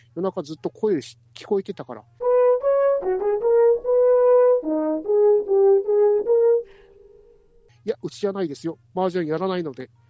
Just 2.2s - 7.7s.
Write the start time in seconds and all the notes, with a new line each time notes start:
2.20 B4
2.61 C#5
3.02 F#4
3.20 G#4
3.41 A#4
3.84 B4
4.63 D#4
5.04 G#4
5.46 G4
5.84 G#4
6.25 A#4